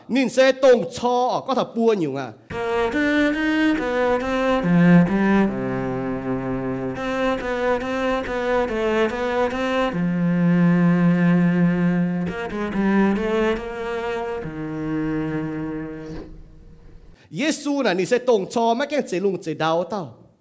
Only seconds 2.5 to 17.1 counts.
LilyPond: \new Staff \with { instrumentName = "cello" } { \time 4/4 \tempo 4 = 141 ais4 d'4 dis'4 b4 | c'4 f4 g4 c4~ | c2~ c8 c'4 b8~ | b8 c'4 b4 a4 b8~ |
b8 c'4 f2~ f8~ | f2. ais8 gis8 | g4 a4 ais2 | dis1 | }